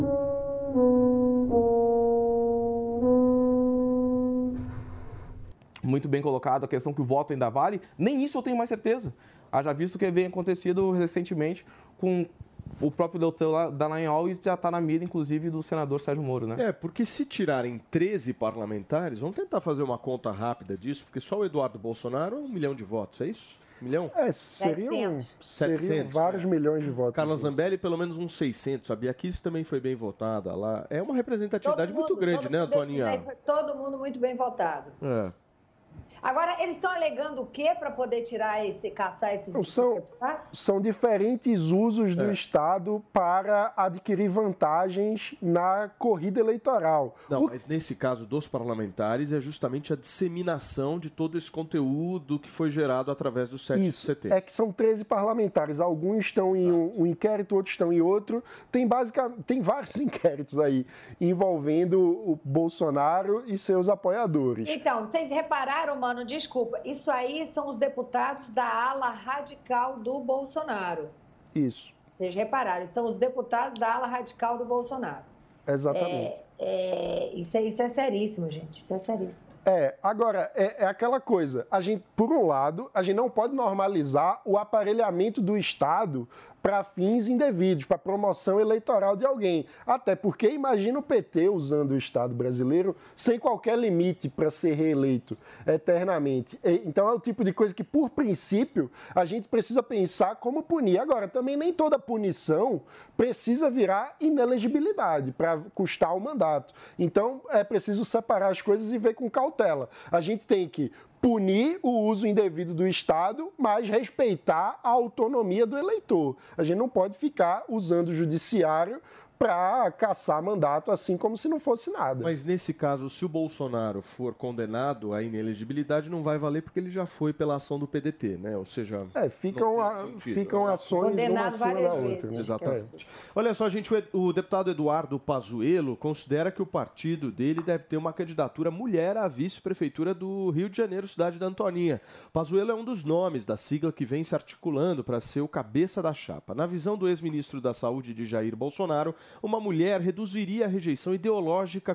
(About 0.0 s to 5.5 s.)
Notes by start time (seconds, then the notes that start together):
0.00 C#4
0.73 B3
1.50 A#3
3.00 B3